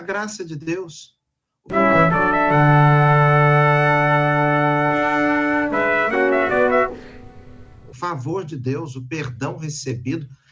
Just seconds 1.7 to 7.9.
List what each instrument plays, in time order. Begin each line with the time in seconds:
1.70 double bass G3, horn C#4, trumpet E4 E5
1.93 double bass E3
2.10 double bass F#3, horn D4, trumpet A4 D5
2.32 trumpet E5
2.50 double bass D3, trumpet F#5
4.91 double bass D4
5.71 double bass G#3, trumpet B4 E5
6.08 double bass A#3, horn C#4, trumpet F#4 F#5
6.31 trumpet E5
6.49 double bass B3, horn B3, trumpet D5
6.70 trumpet E5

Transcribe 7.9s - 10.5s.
favor de Deus, o perdão recebido.